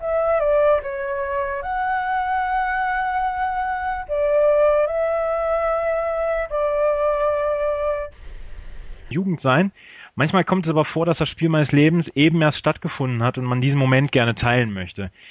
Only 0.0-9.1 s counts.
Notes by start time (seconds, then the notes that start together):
0.00 E5
0.39 D5
0.82 C#5
1.62 F#5
4.08 D5
4.86 E5
6.49 D5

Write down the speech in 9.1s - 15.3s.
Jugend sein. Manchmal kommt es aber vor, dass das Spiel meines Lebens eben erst stattgefunden hat und man diesen Moment gerne teilen möchte.